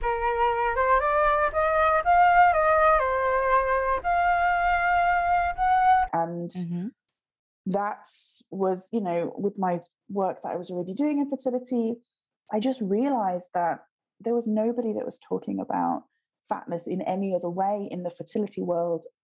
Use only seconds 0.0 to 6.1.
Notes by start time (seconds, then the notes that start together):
0.02 A#4
0.75 C5
1.00 D5
1.52 D#5
2.04 F5
2.53 D#5
2.99 C5
4.03 F5
5.55 F#5